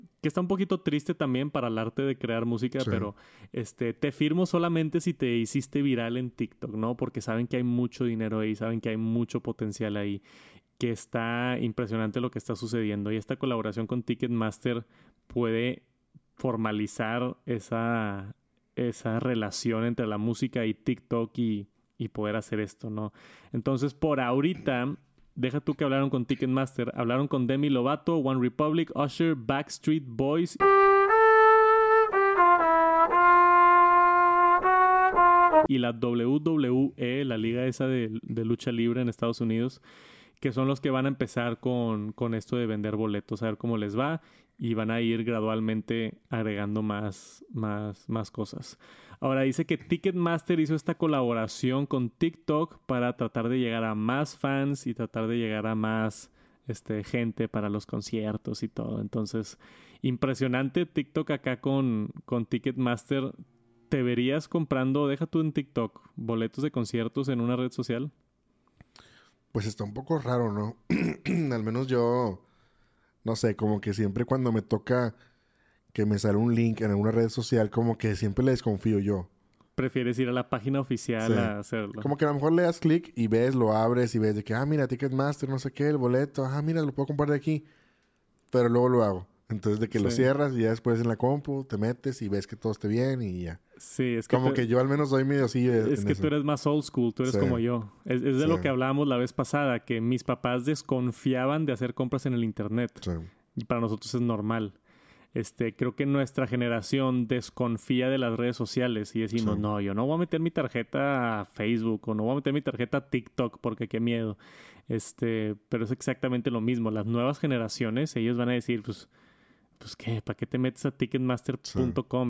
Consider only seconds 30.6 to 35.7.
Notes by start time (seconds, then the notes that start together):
30.60 G4
31.08 A4
32.12 G4
32.36 F4
32.59 E4
33.10 F4
34.62 F#4
35.15 F4
35.51 D#4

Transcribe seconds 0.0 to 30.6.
que está un poquito triste también para el arte de crear música, pero este te firmo solamente si te hiciste viral en TikTok, ¿no? Porque saben que hay mucho dinero ahí, saben que hay mucho potencial ahí, que está impresionante lo que está sucediendo y esta colaboración con Ticketmaster puede formalizar esa, esa relación entre la música y TikTok y, y poder hacer esto, ¿no? Entonces, por ahorita, deja tú que hablaron con Ticketmaster, hablaron con Demi Lovato, One Republic, Usher, Backstreet Boys